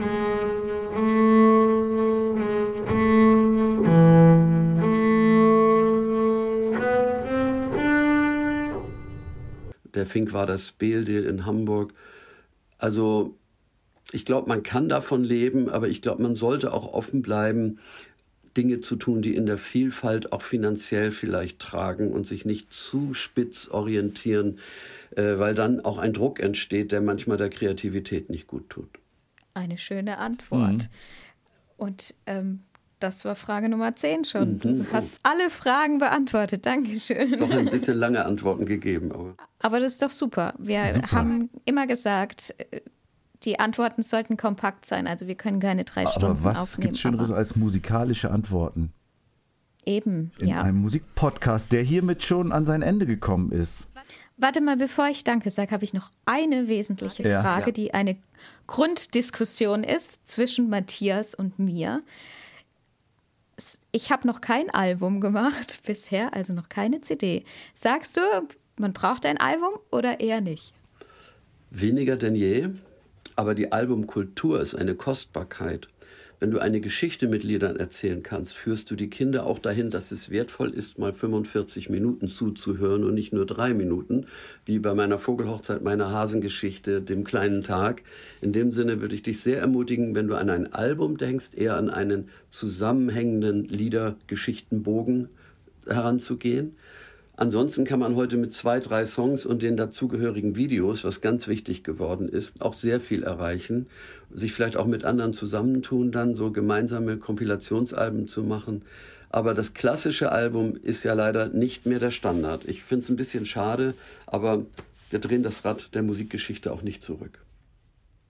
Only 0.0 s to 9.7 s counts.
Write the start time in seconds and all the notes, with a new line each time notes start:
0.00 G#3
0.96 A3
2.40 G#3
2.89 A3
3.85 E3
4.82 A3
6.78 B3
7.24 C4
7.76 D4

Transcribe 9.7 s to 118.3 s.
der Fink war das Speeldeel in Hamburg. Also ich glaube, man kann davon leben, aber ich glaube, man sollte auch offen bleiben, Dinge zu tun, die in der Vielfalt auch finanziell vielleicht tragen und sich nicht zu spitz orientieren, äh, weil dann auch ein Druck entsteht, der manchmal der Kreativität nicht gut tut. Eine schöne Antwort. Mhm. Und ähm, das war Frage Nummer 10 schon. Mhm. Du hast alle Fragen beantwortet. Dankeschön. Doch ein bisschen lange Antworten gegeben. Aber, aber das ist doch super. Wir super. haben immer gesagt, äh, die Antworten sollten kompakt sein. Also wir können keine drei aber Stunden was aufnehmen. Was gibt Schöneres als musikalische Antworten? Eben, In ja. einem Musikpodcast, der hiermit schon an sein Ende gekommen ist. Warte mal, bevor ich Danke sage, habe ich noch eine wesentliche Ja. Frage, Ja. die eine Grunddiskussion ist zwischen Matthias und mir. Ich habe noch kein Album gemacht bisher, also noch keine CD. Sagst du, man braucht ein Album oder eher nicht? Weniger denn je, aber die Albumkultur ist eine Kostbarkeit. Wenn du eine Geschichte mit Liedern erzählen kannst, führst du die Kinder auch dahin, dass es wertvoll ist, mal 45 Minuten zuzuhören und nicht nur drei Minuten, wie bei meiner Vogelhochzeit, meiner Hasengeschichte, dem kleinen Tag. In dem Sinne würde ich dich sehr ermutigen, wenn du an ein Album denkst, eher an einen zusammenhängenden Liedergeschichtenbogen heranzugehen. Ansonsten kann man heute mit zwei, drei Songs und den dazugehörigen Videos, was ganz wichtig geworden ist, auch sehr viel erreichen. Sich vielleicht auch mit anderen zusammentun, dann so gemeinsame Kompilationsalben zu machen. Aber das klassische Album ist ja leider nicht mehr der Standard. Ich finde es ein bisschen schade, aber wir drehen das Rad der Musikgeschichte auch nicht zurück.